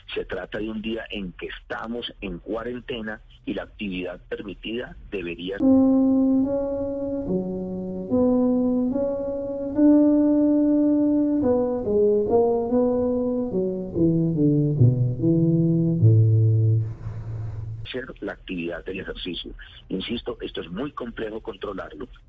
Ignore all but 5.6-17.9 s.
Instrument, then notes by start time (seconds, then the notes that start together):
tuba
5.60 C4
6.43 C#4
7.27 F#3
8.10 B3
8.90 C#4
9.75 D4
11.42 B3
11.84 G#3
12.29 A#3
12.69 B3
13.51 F#3
13.94 E3
14.34 D3
14.78 B2
15.19 E3
15.99 A2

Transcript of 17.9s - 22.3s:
ser la actividad del ejercicio. Insisto, esto es muy complejo controlarlo.